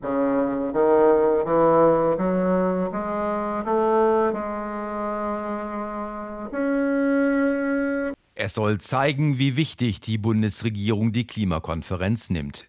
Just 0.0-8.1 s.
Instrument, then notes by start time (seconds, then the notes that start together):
bassoon
0.02 C#3
0.73 D#3
1.45 E3
2.17 F#3
2.91 G#3
3.64 A3
4.32 G#3
6.51 C#4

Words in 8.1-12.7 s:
Es soll zeigen, wie wichtig die Bundesregierung die Klimakonferenz nimmt.